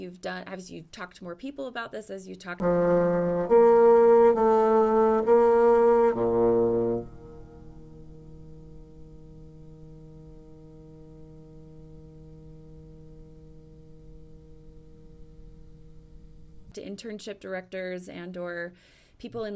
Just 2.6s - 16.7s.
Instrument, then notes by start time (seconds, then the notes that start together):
bassoon
2.60 F3
3.48 A#3
4.34 A3
5.25 A#3
6.14 A#2
7.00 D#3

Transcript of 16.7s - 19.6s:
to internship directors and or people in